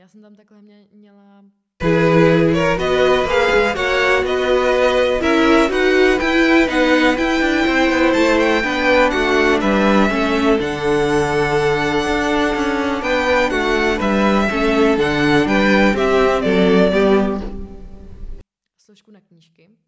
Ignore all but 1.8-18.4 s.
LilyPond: <<
  \new Staff \with { instrumentName = "violin" } { \time 4/4 \tempo 4 = 123 b'4. cis''8 dis''4 f''4 | fis''4 dis''2 e''4 | fis''4 g''4 fis''4 g''4~ | g''4 a''8 g''4. fis''4 |
e''2 fis''2~ | fis''2. g''4 | fis''4 e''2 fis''4 | g''4 e''4 d''2 | }
  \new Staff \with { instrumentName = "violin" } { \time 4/4 gis'4. ais'8 b'2 | cis''4 b'2 ais'4 | b'1 | c''2 b'4 fis'4 |
b'4 a'2.~ | a'2. b'4 | fis'4 b'4 a'2 | b'4 g'4 a'4 g'4 | }
  \new Staff \with { instrumentName = "viola" } { \time 4/4 e'2 fis'4 gis'4 | fis'2. e'4 | fis'4 e'4 dis'4 e'4~ | e'2 d'2~ |
d'4 cis'4 d'2~ | d'1~ | d'2 cis'4 d'4~ | d'4 c'2 b4 | }
  \new Staff \with { instrumentName = "cello" } { \time 4/4 e2 b4 ais8 gis8 | ais4 b2 cis'4 | dis'4 e'4 b4 e'8 d'8 | c'8 b8 a4 b4 a4 |
g4 a4 d2~ | d4 d'4 cis'4 b4 | a4 g4 a4 d4 | g4 c'4 fis4 g4 | }
>>